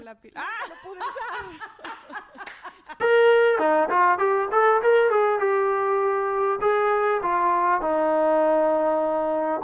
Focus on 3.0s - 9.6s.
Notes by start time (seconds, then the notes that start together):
3.00 A#4
3.58 D#4
3.89 F4
4.18 G4
4.51 A4
4.82 A#4
5.10 G#4
5.39 G4
6.61 G#4
7.22 F4
7.81 D#4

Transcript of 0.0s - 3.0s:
la pila. ¡Ah! No pude usar.